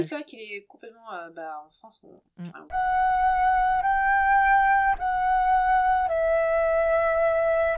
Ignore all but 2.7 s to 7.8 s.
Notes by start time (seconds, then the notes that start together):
2.70 F#5
3.82 G5
4.98 F#5
6.08 E5